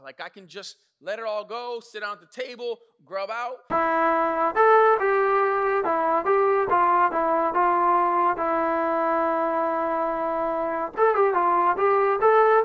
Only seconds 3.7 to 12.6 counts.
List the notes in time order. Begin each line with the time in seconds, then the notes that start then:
3.70 E4
4.55 A4
4.99 G4
5.84 E4
6.25 G4
6.70 F4
7.11 E4
7.54 F4
8.36 E4
10.97 A4
11.15 G4
11.34 F4
11.77 G4
12.21 A4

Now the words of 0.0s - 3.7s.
oh, like I can just let it all go, sit down at the table, grub out.